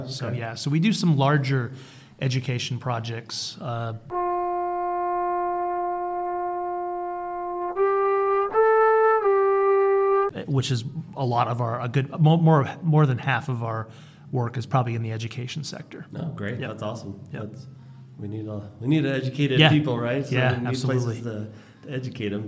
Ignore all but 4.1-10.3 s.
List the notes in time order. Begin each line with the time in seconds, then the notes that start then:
4.10 F4
7.76 G4
8.53 A4
9.21 G4